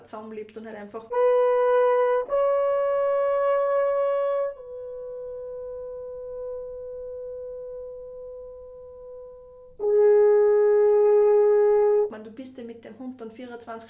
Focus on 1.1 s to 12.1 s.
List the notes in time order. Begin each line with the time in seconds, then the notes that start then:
1.10 B4
2.28 C#5
4.56 B4
9.79 G#4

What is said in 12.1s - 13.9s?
man, du bist ja mit dem Hund dann 24